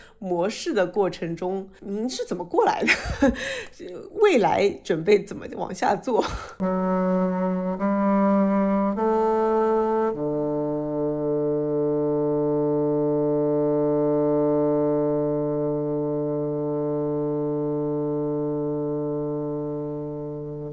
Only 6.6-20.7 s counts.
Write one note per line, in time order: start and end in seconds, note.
6.60 7.78 F#3
7.78 8.95 G3
8.95 10.13 A3
10.13 20.72 D3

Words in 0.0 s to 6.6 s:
模式的过程中，您是怎么过来的？未来准备怎么往下做？